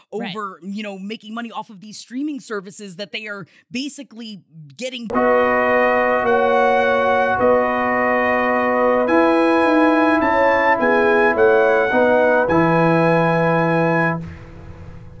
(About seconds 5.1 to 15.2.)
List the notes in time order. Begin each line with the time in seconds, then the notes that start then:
5.10 B3 F#4 B4 D#5
6.22 A#3 C#5 F#5
7.36 B3 B4 D#5
9.07 E4 G#5
9.63 D#4
10.20 C#4 C#5 A5
10.79 B3 G#4 G#5
11.33 A3 C#5 F#5
11.91 B3 D#4 B4
12.48 E3 E4 G#5